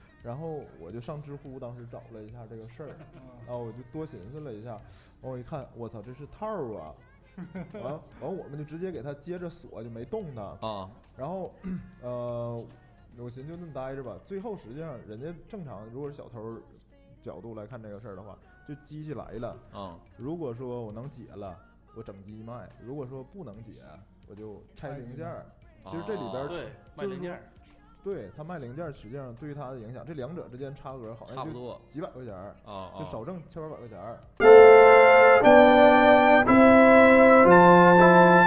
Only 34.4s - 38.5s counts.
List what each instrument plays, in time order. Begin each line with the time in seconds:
34.40 tuba A3, trombone A4, horn C5, trumpet F5
35.41 tuba B3, trombone D4, horn D5, trumpet G5
36.46 tuba C4, trombone E4, horn C5, trumpet E5
37.44 tuba F3, trombone F4, trumpet A5
37.99 trombone E4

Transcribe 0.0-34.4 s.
然后我就上知乎当时找了一下这个事儿，然后我就多寻思了一下，完我一看，我操，这是套儿啊！完完我们就直接给他接着锁，就没动它。啊，然后，呃，我寻思就那么待着吧。最后实际上，人家正常，如果是小偷角度来看这个事儿的话，就机器来了。啊，如果说我能解了，我整机卖；如果说不能解，我就拆零件儿。其实这里边儿，对，卖零件儿。对他卖零件儿，实际上对于他的影响，这两者之间差额好像就差不多几百块钱儿，啊啊，就少挣千八百块钱儿。